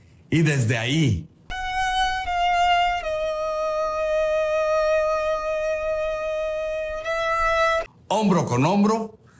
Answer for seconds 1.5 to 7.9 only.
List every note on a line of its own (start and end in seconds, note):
1.50 2.26 F#5
2.26 3.02 F5
3.02 7.04 D#5
7.04 7.81 E5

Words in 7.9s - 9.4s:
hombro con hombro,